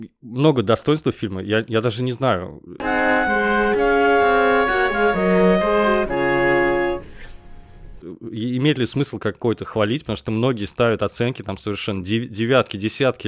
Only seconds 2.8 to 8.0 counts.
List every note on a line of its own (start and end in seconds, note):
2.80 3.26 C4
2.80 3.27 D#4
2.80 3.28 G#4
2.80 3.77 F#5
3.26 3.73 G#3
3.26 4.70 G#4
3.26 3.74 C5
3.74 4.20 C#4
3.74 5.59 C#5
3.74 4.67 F5
4.20 4.67 C4
4.67 4.90 A#3
4.67 4.89 F#4
4.67 4.90 F#5
4.89 5.13 G#3
4.89 5.13 G#4
4.89 5.14 F5
5.14 5.61 F#3
5.14 5.60 A#4
5.14 6.07 D#5
5.59 6.05 G#3
5.59 5.84 G#4
5.59 6.06 C5
5.84 6.07 F#4
6.05 6.98 C#3
6.05 7.01 F4
6.05 7.02 G#4
6.05 7.02 C#5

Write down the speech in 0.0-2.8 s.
много достоинств фильма. Я, я даже не знаю,